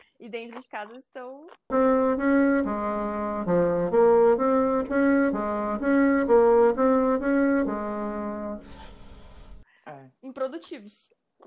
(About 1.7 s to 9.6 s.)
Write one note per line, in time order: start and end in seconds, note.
1.70 2.17 C4
2.17 2.64 C#4
2.64 3.45 G#3
3.45 3.91 F3
3.91 4.37 A#3
4.37 4.84 C4
4.89 5.32 C#4
5.32 5.79 G#3
5.80 6.27 C#4
6.27 6.74 A#3
6.76 7.19 C4
7.19 7.65 C#4
7.65 8.59 G#3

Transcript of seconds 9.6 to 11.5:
É. improdutivos.